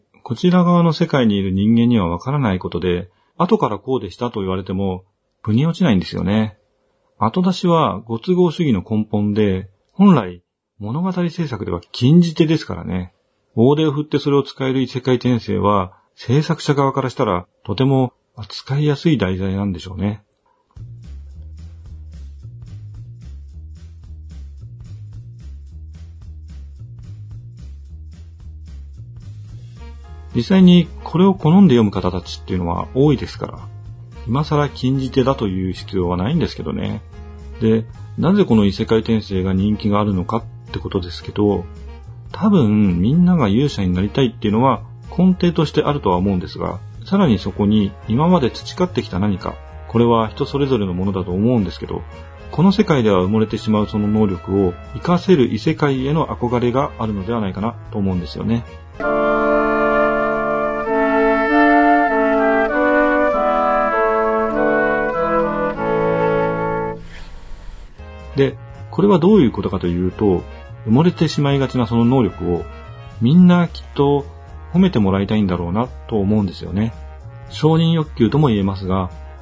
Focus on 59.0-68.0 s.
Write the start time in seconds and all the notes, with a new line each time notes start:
59.00 D3 A3 F4 D5
60.84 A3 C#4 A4 E5
61.46 D4 F5
62.05 A3 C#4 E5
62.38 G4
62.67 B3 D4 F#4 D5
63.31 G#3 B3 E4
63.90 A3 C#5
64.48 D3 F#4 B4
65.12 E3 G#3 E4
65.42 D4
65.74 A2 E3 C#4 A4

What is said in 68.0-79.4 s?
で、これはどういうことかというと、埋もれてしまいがちなその能力をみんなきっと褒めてもらいたいんだろうなと思うんですよね。承認欲求とも言えますが、